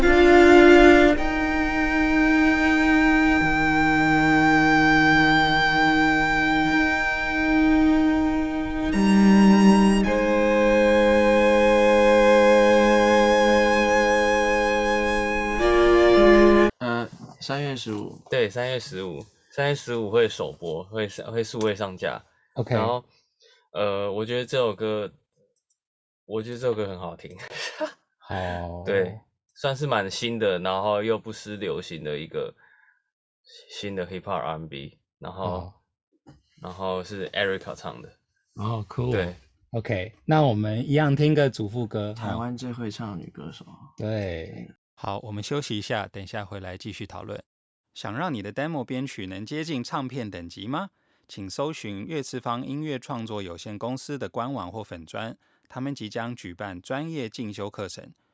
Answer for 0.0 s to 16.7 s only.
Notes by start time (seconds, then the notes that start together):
0.00 D4 F4 A#4 F5
1.17 D#4 G5
3.41 D#3
6.71 D#4
8.91 G3 A#5
10.03 G#3 C5 G#5
15.58 A#3 F4 D5
16.16 G#3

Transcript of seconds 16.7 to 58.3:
呃，三月十五。对，三月十五，三月十五会首播，会上会数位上架。OK。然后呃，我觉得这首歌。我觉得这首歌很好听，好，对，算是蛮新的，然后又不失流行的一个 新的 hip hop R&B，然后、哦、然后是 Erica 唱的，哦，cool，对，OK，那我们一样听个主副歌，台湾最会唱的女歌手，对，好，我们休息一下，等一下回来继续讨论。想让你的 demo 编曲能接近唱片等级吗？请搜寻乐次方音乐创作有限公司的官网或粉专。他们即将举办专业进修课程，